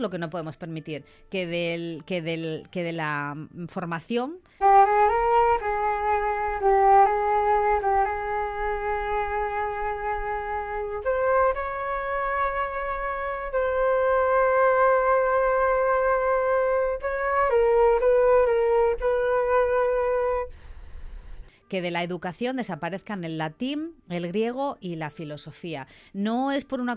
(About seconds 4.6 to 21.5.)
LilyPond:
\new Staff \with { instrumentName = "flute" } { \time 4/4 \tempo 4 = 121 g'8 gis'8 ais'4 gis'2 | g'4 gis'4. g'8 gis'4~ | gis'1~ | gis'4 c''4 cis''2~ |
cis''2 c''2~ | c''1~ | c''4 cis''4 ais'4 b'4 | ais'4 b'2. | }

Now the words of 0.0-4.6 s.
lo que no podemos permitir, que, del, que, del, que de la formación